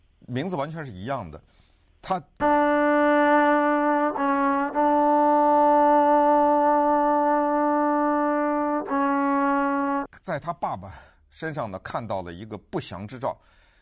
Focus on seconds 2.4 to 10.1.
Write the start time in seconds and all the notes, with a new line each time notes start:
2.40 D4
4.16 C#4
4.73 D4
8.89 C#4